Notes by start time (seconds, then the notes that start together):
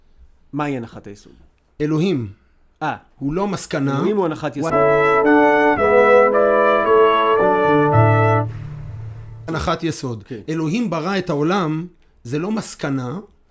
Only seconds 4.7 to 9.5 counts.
4.70 C#4 E4 A4 E5
5.22 D4 F#5
5.76 G#3 B3 B4 E5
6.31 E4 D5
6.84 A3 A4 C#5
7.37 F#3 D4 D5
7.65 D3
7.91 A2 E5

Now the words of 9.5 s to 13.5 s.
הנחת יסוד. כן. אלוהים ברא את העולם, זה לא מסקנה,